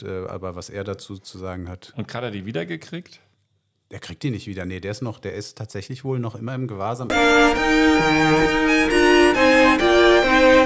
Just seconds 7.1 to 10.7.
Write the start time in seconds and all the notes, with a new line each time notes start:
7.10 A#3 D4 A#4 F5
7.54 D#4 G5
7.99 D#3
8.44 D#4
8.67 G#5
8.90 D4 F4 A#5
9.33 C4 D#4 C5 G#5
9.78 A#3 F4 D5 G5
10.22 C4 D#4 C5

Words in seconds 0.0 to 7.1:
äh, aber was er dazu zu sagen hat, Und hat er die wiedergekriegt? der kriegt die nicht wieder. Nee, der ist noch, der ist tatsächlich wohl noch immer im Gewahrsam,